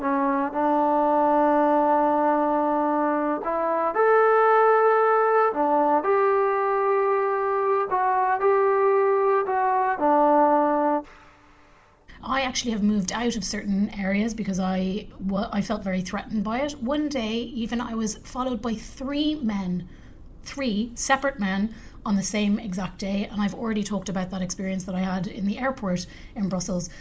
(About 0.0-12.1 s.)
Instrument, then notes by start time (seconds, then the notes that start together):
trombone
0.00 C#4
0.52 D4
3.44 E4
3.94 A4
5.53 D4
6.03 G4
7.90 F#4
8.40 G4
9.46 F#4
9.98 D4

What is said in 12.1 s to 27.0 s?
I actually have moved out of certain areas because I I felt very threatened by it. One day, even I was followed by three men, three separate men on the same exact day. And I've already talked about that experience that I had in the airport in Brussels.